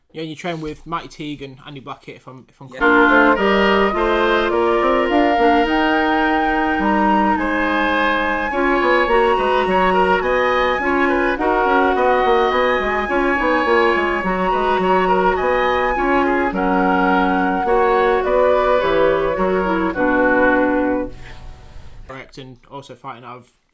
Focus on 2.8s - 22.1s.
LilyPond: <<
  \new Staff \with { instrumentName = "flute" } { \time 4/4 \tempo 4 = 105 ais'8 c''8 dis''2 d''4 | f''4 g''2 ais''4 | gis''2. ais''4~ | ais''4 gis''2 fis''4~ |
fis''4 gis''2. | ais''2 gis''2 | fis''2. d''4 | cis''2 b'2 | }
  \new Staff \with { instrumentName = "oboe" } { \time 4/4 f'4 ais'4 c''4 ais'4~ | ais'1 | c''2 cis''4. b'8 | cis''8 ais'8 dis''4 cis''8 b'8 ais'4 |
dis''2 cis''2~ | cis''8 b'8 cis''8 ais'8 dis''4 cis''8 gis'8 | ais'2 cis''4 b'4~ | b'4 ais'4 fis'2 | }
  \new Staff \with { instrumentName = "clarinet" } { \time 4/4 d'4 g'4 f'2~ | f'8 d'8 dis'2.~ | dis'2 f'4 fis'4~ | fis'2 f'4 fis'4~ |
fis'2 f'8 dis'8 f'4 | fis'2. f'4 | cis'2 fis'2 | g'4 fis'8 e'8 d'2 | }
  \new Staff \with { instrumentName = "bassoon" } { \time 4/4 ais8 a8 g4 a4 ais8 c'8 | d'8 ais8 dis'2 g4 | gis2 cis'8 b8 ais8 gis8 | fis4 b4 cis'4 dis'8 cis'8 |
b8 ais8 b8 gis8 cis'8 b8 ais8 gis8 | fis8 gis8 fis4 b4 cis'4 | fis2 ais4 b4 | e4 fis4 b,2 | }
>>